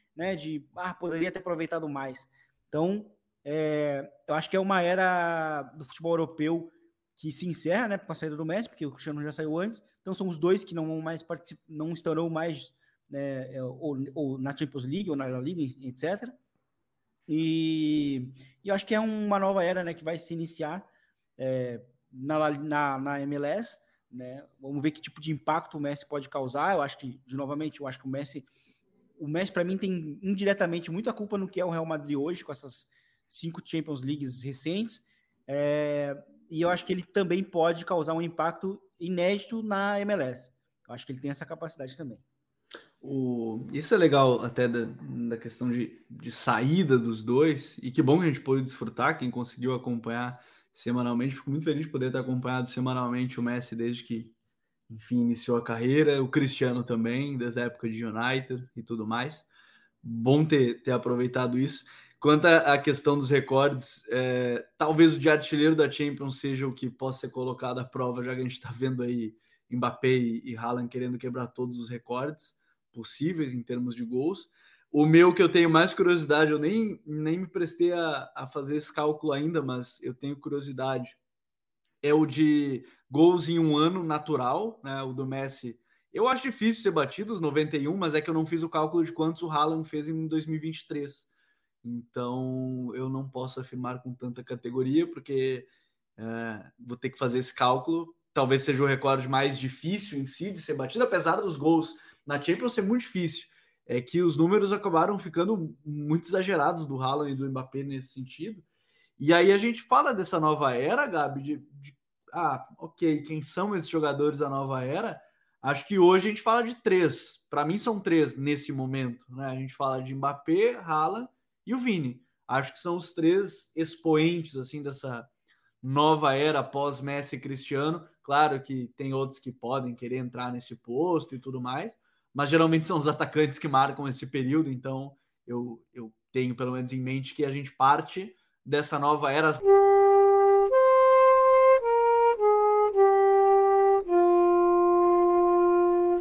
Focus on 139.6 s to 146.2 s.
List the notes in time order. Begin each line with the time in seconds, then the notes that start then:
139.60 G4
140.69 C5
141.79 A#4
142.35 G#4
142.90 G4
144.03 F4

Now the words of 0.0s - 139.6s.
né? De ah, poderia ter aproveitado mais. Então, é, eu acho que é uma era do futebol europeu que se encerra, né, com a saída do Messi, porque o Cristiano já saiu antes. Então são os dois que não mais não estarão mais né, é, ou, ou, na Champions League ou na Liga, etc. E, e, eu acho que é uma nova era, né, que vai se iniciar é, na, na, na MLS, né? Vamos ver que tipo de impacto o Messi pode causar. Eu acho que, de novamente, eu acho que o Messi o Messi, para mim, tem indiretamente muita culpa no que é o Real Madrid hoje, com essas cinco Champions Leagues recentes. É, e eu acho que ele também pode causar um impacto inédito na MLS. Eu acho que ele tem essa capacidade também. O, isso é legal até da, da questão de, de saída dos dois, e que bom que a gente pôde desfrutar, quem conseguiu acompanhar semanalmente. Fico muito feliz de poder ter acompanhado semanalmente o Messi desde que enfim, iniciou a carreira, o Cristiano também, das épocas de United e tudo mais. Bom ter, ter aproveitado isso. Quanto à questão dos recordes, é, talvez o de artilheiro da Champions seja o que possa ser colocado à prova, já que a gente está vendo aí Mbappé e Haaland querendo quebrar todos os recordes possíveis em termos de gols. O meu que eu tenho mais curiosidade, eu nem, nem me prestei a, a fazer esse cálculo ainda, mas eu tenho curiosidade é o de gols em um ano natural, né? O do Messi. Eu acho difícil ser batido os 91, mas é que eu não fiz o cálculo de quantos o Haaland fez em 2023. Então eu não posso afirmar com tanta categoria, porque é, vou ter que fazer esse cálculo. Talvez seja o recorde mais difícil em si de ser batido, apesar dos gols na Champions ser muito difícil. É que os números acabaram ficando muito exagerados do Haaland e do Mbappé nesse sentido. E aí a gente fala dessa nova era, Gabi, de, de, ah, ok, quem são esses jogadores da nova era? Acho que hoje a gente fala de três. Para mim são três nesse momento, né? A gente fala de Mbappé, Haaland e o Vini. Acho que são os três expoentes assim dessa nova era pós Messi e Cristiano. Claro que tem outros que podem querer entrar nesse posto e tudo mais, mas geralmente são os atacantes que marcam esse período, então eu, eu tenho pelo menos em mente que a gente parte dessa nova era, as